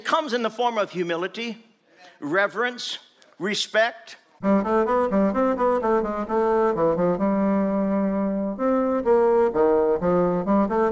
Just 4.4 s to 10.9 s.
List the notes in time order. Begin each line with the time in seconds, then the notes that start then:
4.42 G3
4.63 A3
4.85 B3
5.10 G3
5.33 C4
5.56 B3
5.81 A3
6.02 G#3
6.28 A3
6.74 E3
6.96 F3
7.18 G3
8.57 C4
9.04 A#3
9.53 D#3
10.00 F3
10.45 G3
10.68 A3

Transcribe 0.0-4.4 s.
comes in the form of humility, reverence, respect,